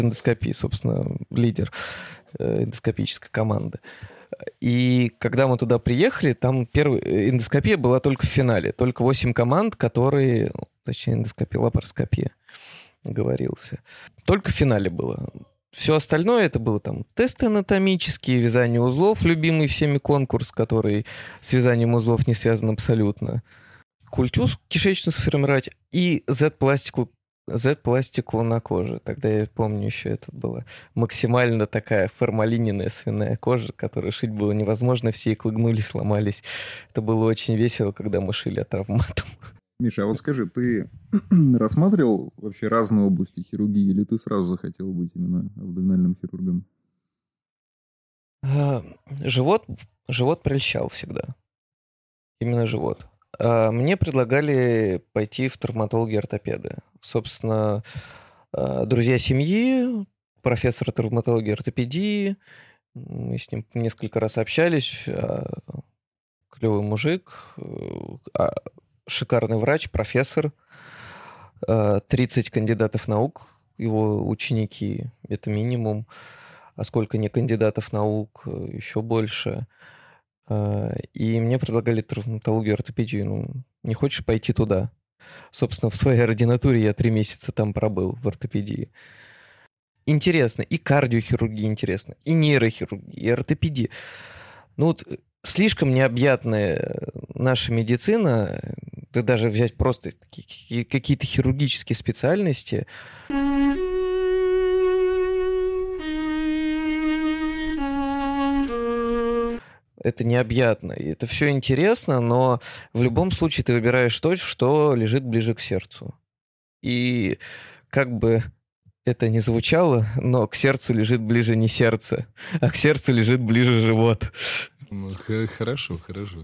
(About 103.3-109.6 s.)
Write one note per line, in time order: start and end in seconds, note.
103.30 103.75 C#4
103.75 105.99 F#4
105.99 107.77 D#4
107.77 108.66 C#4
108.68 109.58 A#3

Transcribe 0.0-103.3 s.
эндоскопии, собственно, лидер э, эндоскопической команды. И когда мы туда приехали, там первая эндоскопия была только в финале. Только 8 команд, которые... Ну, точнее, эндоскопия, лапароскопия говорился. Только в финале было. Все остальное это было там тесты анатомические, вязание узлов, любимый всеми конкурс, который с вязанием узлов не связан абсолютно. Культюз кишечную сформировать и Z-пластику Z-пластику на коже. Тогда я помню еще это была максимально такая формалиненная свиная кожа, которую шить было невозможно, все иглы гнулись, сломались. Это было очень весело, когда мы шили травматом. Миша, а вот скажи, ты рассматривал вообще разные области хирургии, или ты сразу захотел быть именно абдоминальным хирургом? А, живот, живот прельщал всегда. Именно живот. А, мне предлагали пойти в травматологи-ортопеды. Собственно, а, друзья семьи, профессор травматологии ортопедии, мы с ним несколько раз общались, клевый мужик, шикарный врач, профессор, 30 кандидатов наук, его ученики, это минимум, а сколько не кандидатов наук, еще больше– а, и мне предлагали травматологию, ортопедию. Ну, не хочешь пойти туда? Собственно, в своей ординатуре я три месяца там пробыл в ортопедии. Интересно. И кардиохирургия интересно, и нейрохирургия, и ортопедия. Ну вот слишком необъятная наша медицина, да даже взять просто какие-то хирургические специальности,